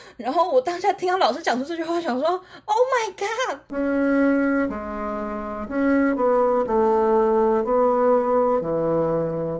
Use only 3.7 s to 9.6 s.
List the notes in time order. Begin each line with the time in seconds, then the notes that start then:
3.70 C#4
4.69 G#3
5.68 C#4
6.15 B3
6.66 A3
7.64 B3
8.61 E3